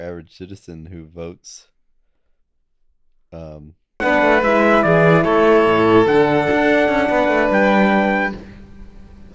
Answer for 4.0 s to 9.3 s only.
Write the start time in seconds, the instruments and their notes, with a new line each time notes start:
4.00 cello B3, horn D4, violin B4, trumpet F#5
4.22 cello A3
4.42 cello G#3, horn E4, trumpet E5
4.82 cello E3, violin G#4, trumpet D5
5.23 cello A3, violin A4, trumpet C#5
5.65 cello A2
6.06 cello D3, horn D4, trumpet F#5
6.50 cello D4
6.88 cello C#4
7.09 cello B3, violin B4
7.28 cello A3
7.50 cello G3, trumpet G5